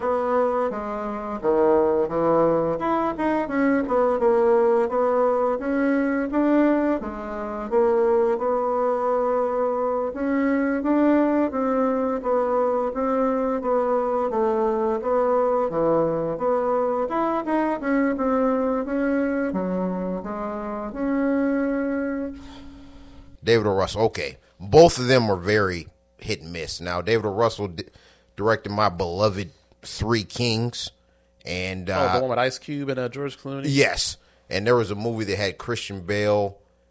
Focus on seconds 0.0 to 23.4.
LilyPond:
\new Staff \with { instrumentName = "bassoon" } { \time 4/4 \tempo 4 = 86 b4 gis4 dis4 e4 | e'8 dis'8 cis'8 b8 ais4 b4 | cis'4 d'4 gis4 ais4 | b2~ b8 cis'4 d'8~ |
d'8 c'4 b4 c'4 b8~ | b8 a4 b4 e4 b8~ | b8 e'8 dis'8 cis'8 c'4 cis'4 | fis4 gis4 cis'2 | }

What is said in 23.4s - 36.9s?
David O. Russell. Okay, both of them were very hit and miss. Now, David O. Russell di- directed my beloved Three Kings, and Oh, uh, the one with Ice Cube and uh, George Clooney. yes, and there was a movie that had Christian Bale